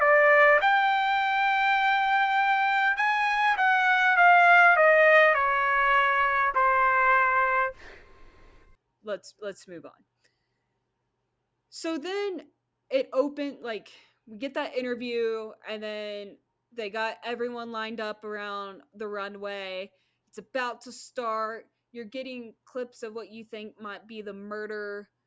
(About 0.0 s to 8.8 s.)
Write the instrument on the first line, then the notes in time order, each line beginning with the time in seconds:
trumpet
0.00 D5
0.61 G5
2.96 G#5
3.57 F#5
4.16 F5
4.76 D#5
5.34 C#5
6.55 C5